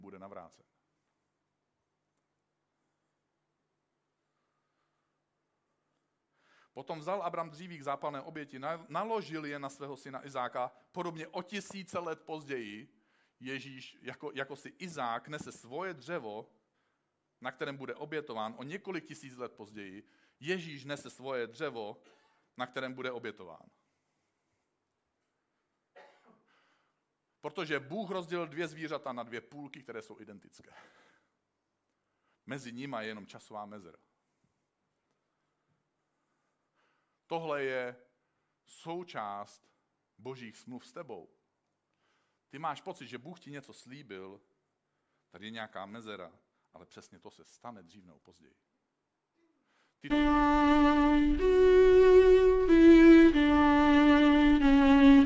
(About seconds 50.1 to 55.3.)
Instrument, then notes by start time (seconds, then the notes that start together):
viola
50.10 D4
51.39 F#4
52.68 E4
53.33 D4
54.60 C#4